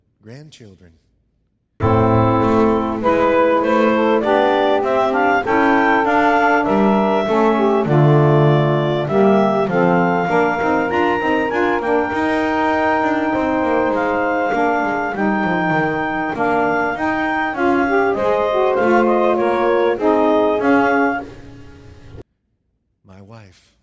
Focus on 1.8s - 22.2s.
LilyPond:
<<
  \new Staff \with { instrumentName = "clarinet" } { \time 4/4 \tempo 4 = 99 a'2 b'4 c''4 | d''4 e''8 f''8 g''4 f''4 | e''2 d''2 | e''4 f''2 ais''4 |
gis''8 g''2.~ g''8 | f''2 g''2 | f''4 g''4 f''4 dis''4 | f''8 dis''8 cis''4 dis''4 f''4 | }
  \new Staff \with { instrumentName = "saxophone" } { \time 4/4 e'2 b'4. a'8 | g'2 a'2 | ais'4 a'8 g'8 f'2 | g'4 a'4 ais'2~ |
ais'2. c''4~ | c''4 ais'2.~ | ais'2. c''4~ | c''4 ais'4 gis'2 | }
  \new Staff \with { instrumentName = "saxophone" } { \time 4/4 c'2 e'2 | d'4 c'8 d'8 e'4 d'4~ | d'4 cis'4 a2 | ais4 c'4 d'8 dis'8 f'8 dis'8 |
f'8 d'8 dis'2.~ | dis'4 d'4 dis'2 | d'4 dis'4 f'8 g'8 gis'8 fis'8 | f'2 dis'4 cis'4 | }
  \new Staff \with { instrumentName = "double bass" } { \time 4/4 a,4 a4 gis4 a4 | b4 c'4 cis'4 d'4 | g4 a4 d2 | g4 f4 ais8 c'8 d'8 c'8 |
d'8 ais8 dis'4. d'8 c'8 ais8 | gis4 ais8 gis8 g8 f8 dis4 | ais4 dis'4 cis'4 gis4 | a4 ais4 c'4 cis'4 | }
>>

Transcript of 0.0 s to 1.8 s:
grandchildren.